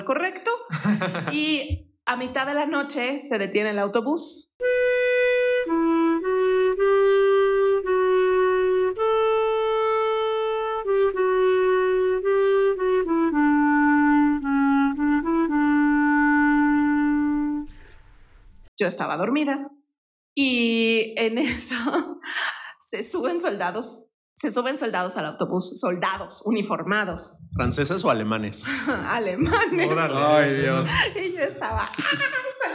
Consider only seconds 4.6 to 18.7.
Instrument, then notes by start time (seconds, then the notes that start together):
clarinet
4.60 B4
5.66 E4
6.20 F#4
6.75 G4
7.82 F#4
8.95 A4
10.84 G4
11.13 F#4
12.21 G4
12.75 F#4
13.04 E4
13.31 D4
14.39 C#4
14.94 D4
15.22 E4
15.47 D4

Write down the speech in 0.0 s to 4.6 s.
correcto y a mitad de la noche se detiene el autobús.